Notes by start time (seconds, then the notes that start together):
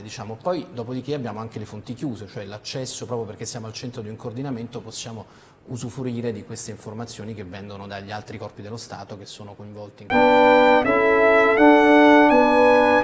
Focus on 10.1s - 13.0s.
10.10 B3 D4 B4 G5
10.84 C#4 E4 A4 E5
11.57 D4 F#5
12.30 B3 B4 G#5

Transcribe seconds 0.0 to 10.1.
Diciamo. Poi dopodiché abbiamo anche le fonti chiuse, cioè l'accesso, proprio perché siamo al centro di un coordinamento, possiamo usufruire di queste informazioni che vengono dagli altri corpi dello Stato che sono coinvolti in